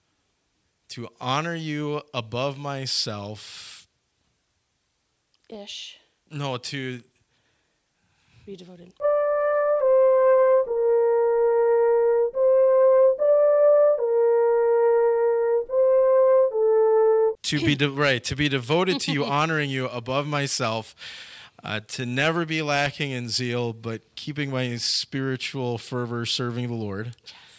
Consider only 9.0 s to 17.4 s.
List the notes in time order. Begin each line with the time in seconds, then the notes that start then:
9.00 D5
9.81 C5
10.66 A#4
12.33 C5
13.18 D5
13.98 A#4
15.69 C5
16.51 A4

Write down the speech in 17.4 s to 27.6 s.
to be de- right to be devoted to you honoring you above myself uh, to never be lacking in zeal but keeping my spiritual fervor serving the lord.